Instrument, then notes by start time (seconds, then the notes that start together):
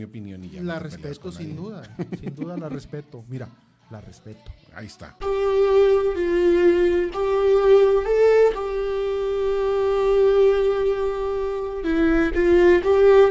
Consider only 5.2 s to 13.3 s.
viola
5.21 G4
6.15 F4
7.13 G4
8.05 A4
8.54 G4
11.84 E4
12.34 F4
12.83 G4